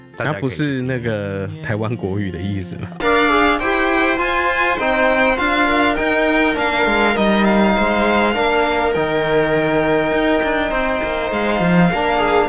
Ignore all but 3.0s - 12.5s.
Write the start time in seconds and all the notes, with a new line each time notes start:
3.00 D4 A#4 D5 F5
3.29 G#4
3.59 E4 G4 C5 G5
4.17 F4 G#5
4.78 C4 D#4 G5
5.36 D4 F4 F5
5.66 A#4
5.95 D#4 G5
6.54 A#3 D4 F5
6.86 G#3
7.15 G3 D#4 D#5
7.44 F5
7.76 G#3 C5
8.34 A#3 D4 A#4
8.93 D#3 D#4 G5
10.11 D#4
10.43 D4
10.70 C4 C5
11.03 A#3
11.31 G#3 F5
11.60 F3
11.91 A#3 D4 A#4
12.17 G#4